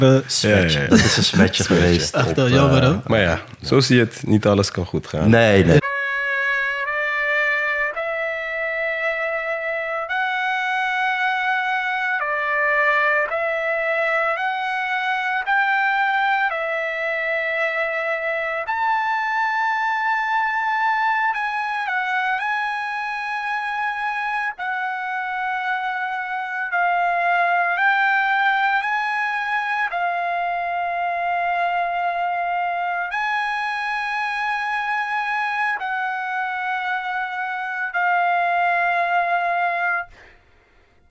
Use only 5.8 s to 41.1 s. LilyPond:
\new Staff \with { instrumentName = "trumpet" } { \time 4/4 \tempo 4 = 56 cis''4 d''4 e''2 | fis''2 d''4 e''4 | fis''4 g''4 e''2 | a''2~ a''8 gis''8 fis''8 gis''8~ |
gis''4. fis''2 f''8~ | f''8 g''4 gis''4 f''4.~ | f''4. gis''2~ gis''8 | fis''2 f''2 | }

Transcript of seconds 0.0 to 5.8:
eh, Smetje. Ja, ja. Dat is een smetje geweest. Echt wel eh, jammer hè. Maar ja, zo zie je het. Niet alles kan goed gaan. Nee, nee.